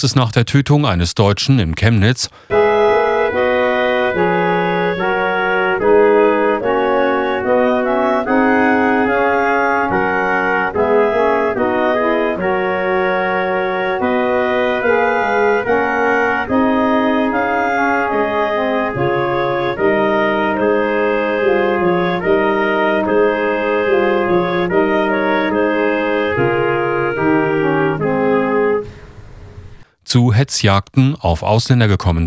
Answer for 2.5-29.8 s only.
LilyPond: <<
  \new Staff \with { instrumentName = "clarinet" } { \time 4/4 \tempo 4 = 73 e''4 dis''4 cis''2 | b'4 cis''4 dis''8 e''8 fis''4 | f''4 fis''4 e''4 dis''4 | cis''2 dis''4 f''4 |
fis''4 dis''4 f''4 dis''4 | cis''4 dis''4 c''4. cis''8 | dis''4 c''4. cis''8 dis''8 cis''8 | c''4 ais'2 gis'4 | }
  \new Staff \with { instrumentName = "trumpet" } { \time 4/4 b'2. ais'4 | gis'4 fis'2 gis'4~ | gis'4 ais'4 gis'4 fis'8 gis'8 | ais'2 b'2 |
ais'4 gis'2.~ | gis'4 ais'4 gis'2 | ais'4 gis'2 ais'4 | gis'2 g'4 gis'4 | }
  \new Staff \with { instrumentName = "saxophone" } { \time 4/4 gis'4 fis'4 gis'4 fis'4 | dis'4 cis'4 b8 cis'8 dis'4 | cis'2 b8 cis'8 dis'8 e'8 | fis'2. gis'4 |
cis'4 dis'4. cis'4 c'8 | f'4 dis'2 f'4 | dis'2 f'4 dis'4~ | dis'4 f'4 dis'8 cis'8 c'4 | }
  \new Staff \with { instrumentName = "tuba" } { \time 4/4 gis8 ais8 b4 f4 fis4 | gis4 ais4 b4 c'4 | cis'4 fis4 gis8 ais8 b4 | fis2 b4 ais8 gis8 |
ais4 c'4 cis'4 gis4 | cis4 g4 gis4 g8 f8 | g4 gis4 g8 f8 g4 | gis4 cis4 dis4 gis4 | }
>>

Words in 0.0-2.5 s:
es nach der Tötung eines Deutschen in Chemnitz